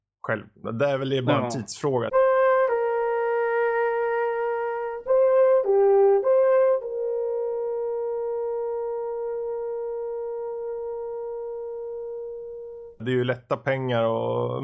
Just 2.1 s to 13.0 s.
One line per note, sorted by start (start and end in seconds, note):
2.11 2.68 C5
2.68 5.04 A#4
5.05 5.64 C5
5.64 6.23 G4
6.23 6.81 C5
6.81 12.99 A#4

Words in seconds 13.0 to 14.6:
Det är ju lätta pengar och...